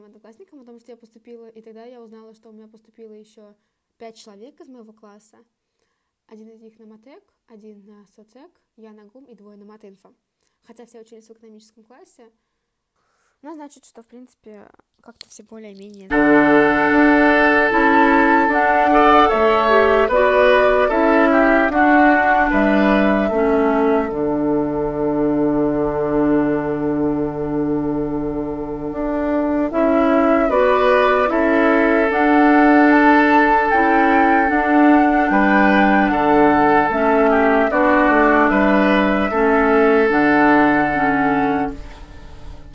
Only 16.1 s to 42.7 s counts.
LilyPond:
<<
  \new Staff \with { instrumentName = "flute" } { \time 4/4 \tempo 4 = 75 fis''2 a''4 fis''4 | e''4 d''4 e''4 fis''4 | e''2 fis''2~ | fis''1~ |
fis''4 e''4 d''4 e''4 | fis''4 a''4 g''4 fis''4 | g''4 fis''4 e''4 d''4 | e''2 fis''2 | }
  \new Staff \with { instrumentName = "oboe" } { \time 4/4 a'2.~ a'8 d''8 | cis''4 b'4 a'8 g'8 fis'4 | b'4 a'2.~ | a'1~ |
a'2 b'4 a'4~ | a'1 | b'4 a'4. g'8 fis'4 | b'4 a'2. | }
  \new Staff \with { instrumentName = "clarinet" } { \time 4/4 d'2 e'4 d'8 a'8~ | a'8 g'8 fis'4 e'4 d'4~ | d'4 cis'4 d'2~ | d'1~ |
d'4 e'4 fis'4 e'4 | d'2 e'4 d'4~ | d'2 cis'4 d'4~ | d'4 cis'4 d'4 cis'4 | }
  \new Staff \with { instrumentName = "bassoon" } { \time 4/4 d4 d'4 cis'4 d'4 | a4 b4 cis'4 d'4 | g4 a4 d2~ | d1 |
d'4 cis'4 b4 cis'4 | d'2 cis'4 d'4 | g4 d4 a4 b8 a8 | g4 a4 d2 | }
>>